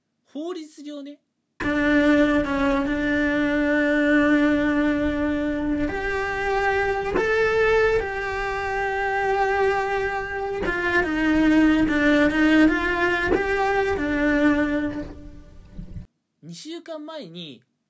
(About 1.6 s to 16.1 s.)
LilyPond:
\new Staff \with { instrumentName = "cello" } { \time 4/4 \tempo 4 = 143 d'2 cis'4 d'4~ | d'1~ | d'2~ d'16 g'4.~ g'16~ | g'4~ g'16 a'2 g'8.~ |
g'1~ | g'4. f'4 dis'4.~ | dis'8 d'4 dis'4 f'4. | g'4. d'2~ d'8 | }